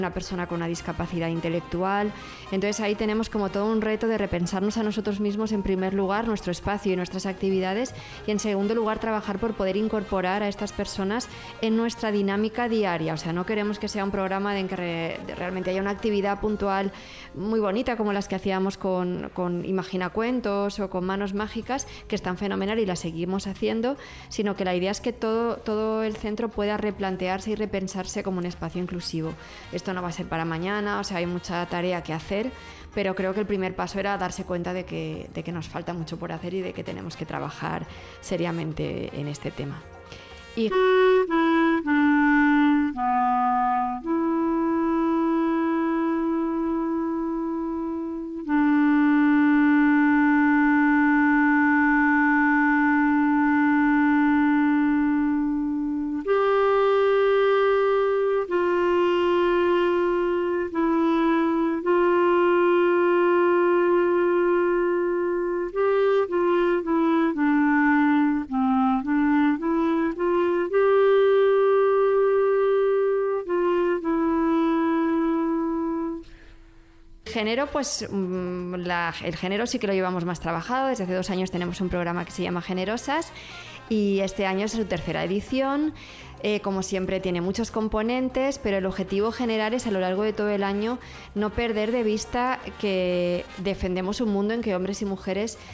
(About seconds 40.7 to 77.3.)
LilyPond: \new Staff \with { instrumentName = "clarinet" } { \time 4/4 \tempo 4 = 54 fis'8 e'8 d'4 b4 e'4~ | e'2. d'4~ | d'1~ | d'2 g'2 |
f'2 e'4 f'4~ | f'2~ f'8 g'8 f'8 e'8 | d'4 c'8 d'8 e'8 f'8 g'4~ | g'4. f'8 e'2 | }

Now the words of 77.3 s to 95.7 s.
género, pues mm, el género sí que lo llevamos más trabajado. Desde hace dos años tenemos un programa que se llama Generosas y este año es su tercera edición. Eh, como siempre tiene muchos componentes, pero el objetivo general es a lo largo de todo el año no perder de vista que defendemos un mundo en que hombres y mujeres